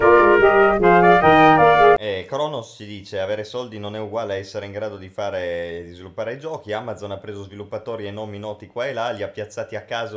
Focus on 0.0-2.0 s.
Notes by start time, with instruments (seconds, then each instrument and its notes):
0.00 tuba A#3, saxophone F4, trumpet A#4, flute D5
0.19 tuba G#3
0.39 tuba G3, saxophone G4, flute D#5
0.78 tuba F3, saxophone G#4, trumpet C5, flute F5
1.01 trumpet D5
1.21 tuba D#3, saxophone A#4, trumpet D#5, flute G5
1.57 tuba A#3, trumpet D5, flute F5
1.78 saxophone G#4